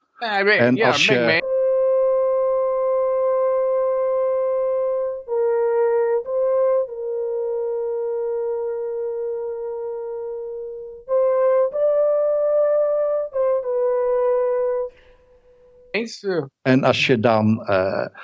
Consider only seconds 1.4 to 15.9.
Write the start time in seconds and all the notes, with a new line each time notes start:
1.40 C5
5.27 A#4
6.25 C5
6.88 A#4
11.07 C5
11.72 D5
13.32 C5
13.63 B4